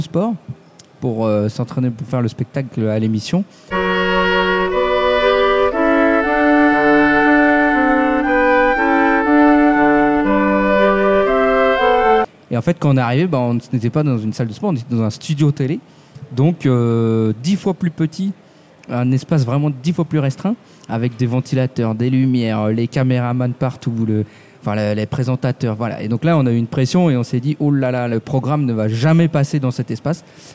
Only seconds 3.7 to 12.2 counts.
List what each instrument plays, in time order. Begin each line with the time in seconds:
3.70 bassoon F#3, clarinet F#4, oboe A#4, flute C#5
4.70 bassoon B3, oboe B4, flute D5
5.20 clarinet G4
5.71 bassoon C#4, clarinet E4, oboe A4, flute E5
6.21 bassoon D4, clarinet D4, flute F#5
6.71 bassoon D3
7.24 bassoon D4
7.73 bassoon C4
8.22 bassoon B3, oboe B4, flute G5
8.75 bassoon C#4, clarinet E4, oboe A4
9.23 bassoon D4, clarinet D4, flute F#5
9.75 bassoon D3
10.23 bassoon G3, oboe B4, flute D5
10.77 clarinet G4
11.24 bassoon C4, oboe C5, flute E5
11.76 bassoon B3, clarinet A4, flute F#5
12.03 bassoon A3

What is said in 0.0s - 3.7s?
sport pour euh, s'entraîner pour faire le spectacle à l'émission.